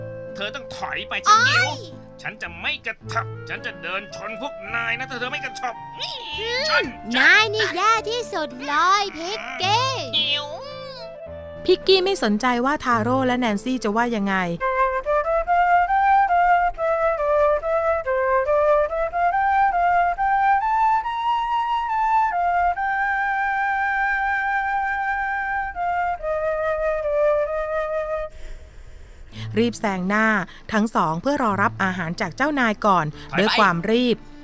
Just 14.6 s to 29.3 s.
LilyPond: \new Staff \with { instrumentName = "flute" } { \time 4/4 \tempo 4 = 140 c''4 d''8 e''8 f''4 g''4 | f''4 e''4 d''4 e''4 | c''4 d''4 e''8 f''8 g''4 | f''4 g''4 a''4 ais''4~ |
ais''4 a''4 f''4 g''4~ | g''1~ | g''2 f''4 dis''4~ | dis''4 d''4 dis''2 | }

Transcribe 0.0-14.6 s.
เธอต้องถอยไปฉันหิวฉันจะไม่กระทับ ฉันจะเดินชนพวกนายนะถ้าเธอไม่กระชับนี่ชนนายนี่แย่ที่สุดเลยพิกกี้หิวพิกกี้ไม่สนใจว่าทาโร่และแนนซี่จะว่ายังไง